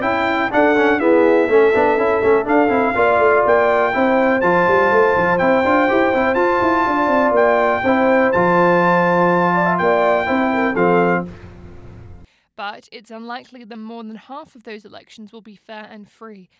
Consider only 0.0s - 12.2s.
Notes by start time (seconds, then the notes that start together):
0.00 C#4 E4 G5
0.51 D4 A4 F#5
0.76 C#4
0.99 B3 E4 G#4 E5
1.47 A3 C#4 A4
1.74 B3 D4
1.97 C#4 E4
2.22 A3 C#4
2.44 D4 F5
2.68 C4 E4
2.95 A#3 F4 D5
3.18 A3
3.45 A#3 G5
3.93 C4 E4 C5
4.40 F3 F4 A5
4.67 G3
4.91 A3
5.16 F3
5.38 C4 E4 G5
5.65 D4 F4
5.88 E4 G4
6.13 C4 E4
6.34 F4 A5
6.61 E4
6.86 D4 D5
7.07 C4
7.31 A#3 G5
7.83 C4 E4 C5
8.32 F3 F4 A5
9.53 D5
9.65 E5
9.78 A#3 D5 G5
10.25 C4 E4 C5
10.53 A#4
10.72 F3 C4 A4 F5